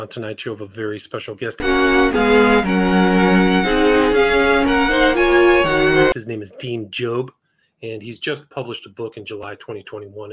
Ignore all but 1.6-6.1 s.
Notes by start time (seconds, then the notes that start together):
1.60 A#3 C#4 F#4 F#5
2.12 G#3 B3 G#4 F5
2.63 F#3 C#4 A#4 F#5
3.64 C4 D#4 G#4
4.11 C#4 F5
4.65 A#3 A#4 F#5
4.89 D#4 C5
5.14 F4 C#5 G#5
5.64 D#3 F#4 F#5
5.93 C5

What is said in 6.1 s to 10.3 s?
His name is Dean Jobb, and he's just published a book in July 2021.